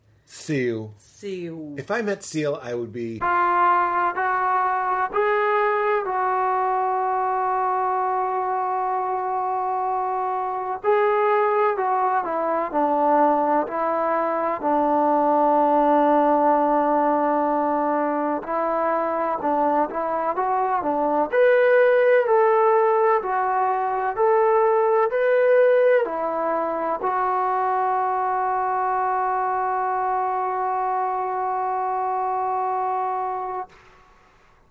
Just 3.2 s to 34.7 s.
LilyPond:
\new Staff \with { instrumentName = "trombone" } { \time 4/4 \tempo 4 = 63 f'4 fis'4 gis'4 fis'4~ | fis'1 | gis'4 fis'8 e'8 d'4 e'4 | d'1 |
e'4 d'8 e'8 fis'8 d'8 b'4 | a'4 fis'4 a'4 b'4 | e'4 fis'2.~ | fis'1 | }